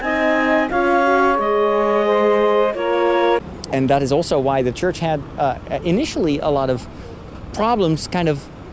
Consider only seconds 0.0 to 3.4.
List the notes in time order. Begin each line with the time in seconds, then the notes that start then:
0.00 C4 D#4 D#5 G#5
0.69 C#4 F4 C#5 F5
1.03 F#4
1.34 G#3 G#4 D#5
2.05 C5
2.73 A#3 F4 A#4 C#5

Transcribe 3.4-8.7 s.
And that is also why the church had uh, initially a lot of problems kind of